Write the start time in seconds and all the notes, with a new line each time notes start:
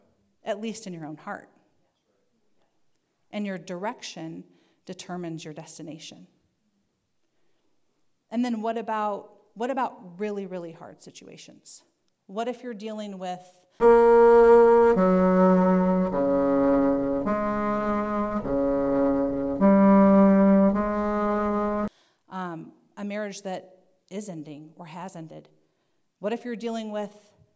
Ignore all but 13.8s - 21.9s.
13.80 A#3
14.95 F#3
16.11 C#3
17.25 G#3
18.43 C#3
19.59 G3
20.72 G#3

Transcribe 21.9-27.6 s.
um, a marriage that is ending or has ended? What if you're dealing with